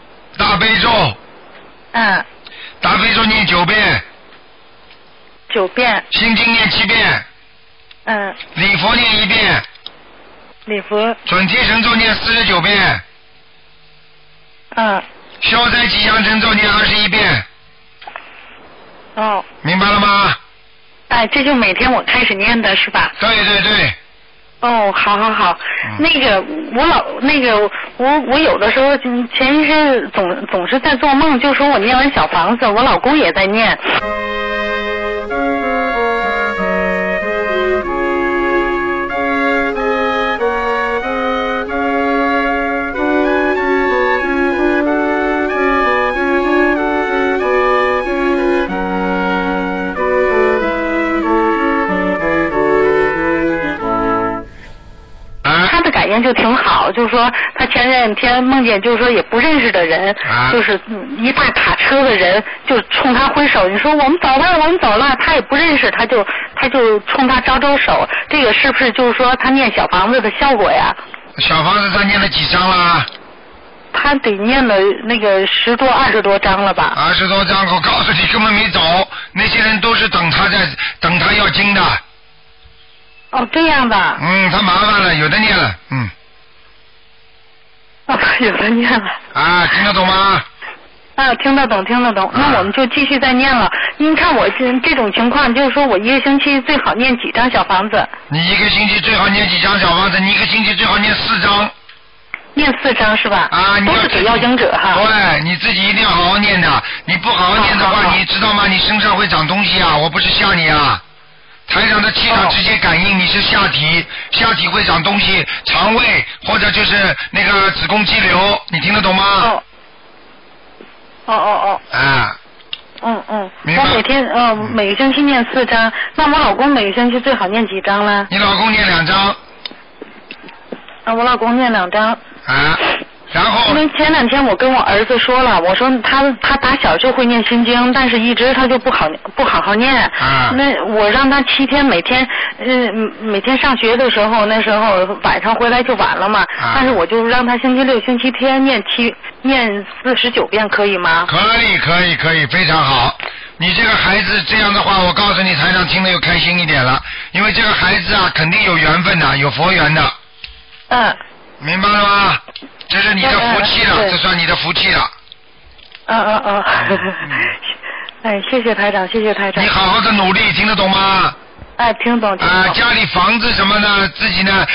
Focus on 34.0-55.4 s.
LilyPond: <<
  \new Staff \with { instrumentName = "trumpet" } { \time 4/4 \tempo 4 = 94 dis''2 f''2 | dis''2 cis''2 | f''4 gis''4 fis''2 | f''2 fis''8 gis''8 a''4 |
gis''4 fis''4 gis''2 | fis''4 gis''2 fis''4~ | fis''4 d''4 e''4 cis''4 | d''4 cis''8 b'4. a'4 | }
  \new Staff \with { instrumentName = "oboe" } { \time 4/4 c''2 cis''2~ | cis''4 c''4 gis'2 | cis''4 dis''4 cis''4 dis''4 | cis''2 b'4 cis''4~ |
cis''8 b'8 a'4 d''4 cis''4 | a'4 d''4 cis''8 b'8 ais'4~ | ais'4 b'2 a'4~ | a'8 gis'8 a'4. gis'8 e'4 | }
  \new Staff \with { instrumentName = "viola" } { \time 4/4 gis'2. ais'4~ | ais'4 gis'8 fis'8 f'2 | gis'2 ais'4 gis'4~ | gis'2 fis'2 |
f'4 fis'2 f'4 | fis'2 f'4 cis'4~ | cis'4 fis'4 e'2 | d'8 e'8 fis'4 e'8. d'16 cis'4 | }
  \new Staff \with { instrumentName = "bassoon" } { \time 4/4 gis2 cis'8 c'8 ais8 gis8 | fis4 gis4 cis2 | cis'4 c'4 ais4 c'4 | cis'2 d'4 cis'8 b8 |
cis'8 d'4. cis'8 b8 cis'8 d'8~ | d'8 cis'8 b4 cis'4 fis4~ | fis4 b8 a8 gis4 a8 cis'8 | fis8 e8 d4 e4 a,4 | }
>>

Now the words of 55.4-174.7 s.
他的感应就挺好，就说他前两天梦见就是说也不认识的人，就是嗯一大卡车的人就冲他挥手，你说我们走了，我们走了，他也不认识，他就他就冲他招招手，这个是不是就是说他念小房子的效果呀？小房子他念了几张啦？他得念了那个十多二十多章了吧？二十多张，我告诉你根本没走，那些人都是等他在等他要经的。哦，这样的。嗯，他麻烦了，有的念了，嗯。哦，有的念了。啊，听得懂吗？啊，听得懂，听得懂。那我们就继续再念了。您看我这这种情况，就是说我一个星期最好念几张小房子？你一个星期最好念几张小房子？你一个星期最好念四张。念四张是吧？啊，你都是给要经者哈。对，你自己一定要好好念的。你不好好念的话，你知道吗？你身上会长东西啊！我不是吓你啊。台长的气场直接感应你是下体，下体会长东西，肠胃或者就是那个子宫肌瘤，你听得懂吗？哦。哦哦哦。啊。嗯嗯。我每天呃每个星期念四张，那我老公每个星期最好念几张呢？你老公念两张。啊，我老公念两张。啊。然后，因为前两天我跟我儿子说了，我说他他打小就会念心经，但是一直他就不好不好好念。啊。那我让他七天每天，嗯，每天上学的时候，那时候晚上回来就晚了嘛。啊。但是我就让他星期六、星期天念七念四十九遍，可以吗？可以，可以，可以，非常好。你这个孩子这样的话，我告诉你，台上听了又开心一点了，因为这个孩子啊，肯定有缘分的，有佛缘的。嗯。明白了吗？这是你的福气了，这算你的福气了。嗯嗯嗯，哎，谢谢台长，谢谢台长。你好好的努力，听得懂吗？哎，听懂。啊，家里房子什么呢？自己呢？